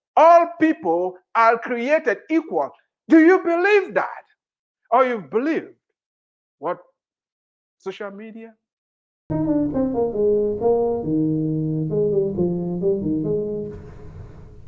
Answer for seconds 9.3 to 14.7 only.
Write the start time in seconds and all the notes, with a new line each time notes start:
9.30 D#4
9.46 D4
9.73 C4
9.94 A#3
10.13 G#3
10.61 A#3
11.03 D#3
11.90 G#3
12.11 G3
12.36 F3
12.81 G3
13.01 D#3
13.23 G#3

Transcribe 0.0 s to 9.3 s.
All people are created equal. Do you believe that? Or you've believed what social media,